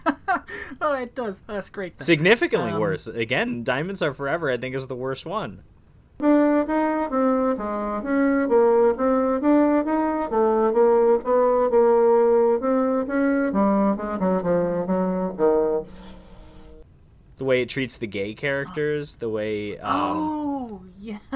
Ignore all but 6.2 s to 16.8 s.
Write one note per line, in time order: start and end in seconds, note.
6.20 6.66 D4
6.67 7.10 D#4
7.10 7.56 C4
7.57 8.02 G#3
8.02 8.48 C#4
8.48 8.94 A#3
8.97 9.40 C4
9.40 9.84 D4
9.84 10.30 D#4
10.30 10.73 A3
10.73 11.18 A#3
11.24 11.70 B3
11.70 12.60 A#3
12.60 13.06 C4
13.07 13.52 C#4
13.52 13.96 G3
13.96 14.19 G#3
14.19 14.42 F#3
14.42 14.86 F3
14.86 15.32 F#3
15.37 15.83 D#3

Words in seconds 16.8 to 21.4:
The way it treats the gay characters, the way um, Oh, yeah,